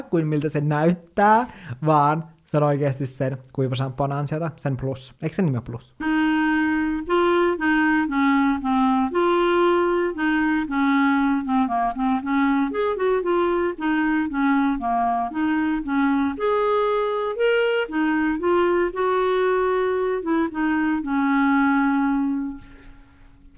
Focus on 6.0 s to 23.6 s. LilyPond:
\new Staff \with { instrumentName = "clarinet" } { \time 4/4 \tempo 4 = 116 dis'2 f'4 dis'4 | cis'4 c'4 f'2 | dis'4 cis'4. c'8 ais8 c'8 | cis'4 gis'8 fis'8 f'4 dis'4 |
cis'4 ais4 dis'4 cis'4 | gis'2 ais'4 dis'4 | f'4 fis'2~ fis'8 e'8 | dis'4 cis'2. | }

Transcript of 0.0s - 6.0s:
kuin miltä se näyttää, vaan se on oikeasti sen kuivasampon ansiota, sen plus. Eikö se nimi plus?